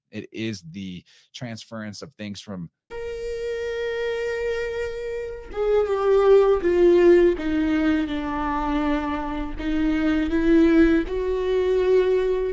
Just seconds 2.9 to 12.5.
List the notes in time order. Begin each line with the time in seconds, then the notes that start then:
2.90 A#4
5.52 G#4
5.86 G4
6.61 F4
7.38 D#4
8.07 D4
9.58 D#4
10.29 E4
11.07 F#4